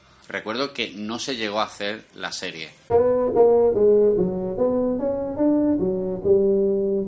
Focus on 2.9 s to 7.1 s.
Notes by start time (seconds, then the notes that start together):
2.90 B3
3.35 A#3
3.74 G#3
4.17 F#3
4.57 B3
4.98 C#4
5.36 D4
5.79 F#3
6.23 G3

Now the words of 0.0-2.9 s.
recuerdo que no se llegó a hacer la serie.